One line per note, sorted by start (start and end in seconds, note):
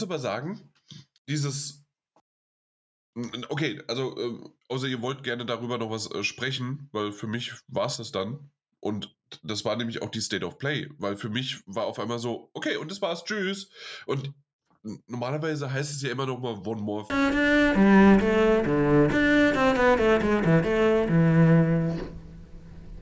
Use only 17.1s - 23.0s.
17.10 17.32 C#4
17.32 17.75 D4
17.75 18.19 G3
18.19 18.64 A3
18.65 19.10 D3
19.12 19.54 D4
19.54 19.75 C4
19.75 19.98 B3
19.98 20.20 A3
20.21 20.43 G#3
20.44 20.63 E3
20.63 21.08 A3
21.08 21.97 E3